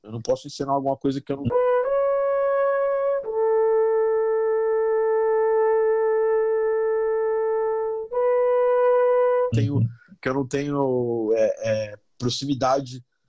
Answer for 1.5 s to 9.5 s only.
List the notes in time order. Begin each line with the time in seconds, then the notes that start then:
1.50 B4
1.84 C#5
3.24 A4
8.11 B4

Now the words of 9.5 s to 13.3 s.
tenho, que eu não tenho é, é, proximidade